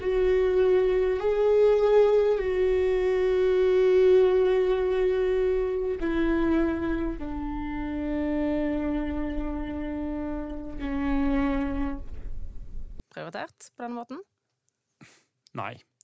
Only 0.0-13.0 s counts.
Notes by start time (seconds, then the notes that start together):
0.00 F#4
1.19 G#4
2.38 F#4
5.99 E4
7.18 D4
10.78 C#4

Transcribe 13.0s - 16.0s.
prioritert på den måten? Nei.